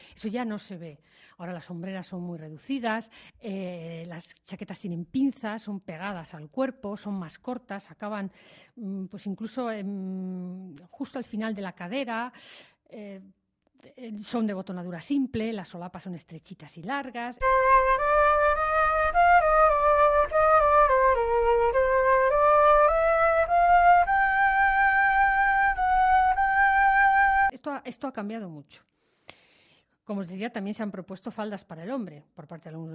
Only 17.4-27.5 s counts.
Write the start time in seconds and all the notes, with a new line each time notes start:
17.41 C5
17.98 D5
18.55 D#5
19.13 F5
19.41 D#5
19.69 D5
20.31 D#5
20.60 D5
20.88 C5
21.14 A#4
21.72 C5
22.30 D5
22.88 E5
23.47 F5
24.06 G5
25.75 F#5
26.35 G5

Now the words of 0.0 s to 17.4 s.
eso ya no se ve. Ahora las sombreras son muy reducidas, eh, las chaquetas tienen pinzas, son pegadas al cuerpo, son más cortas, acaban mm, pues incluso justo al final de la cadera. Eh, son de botonadura simple, las solapas son estrechitas y largas.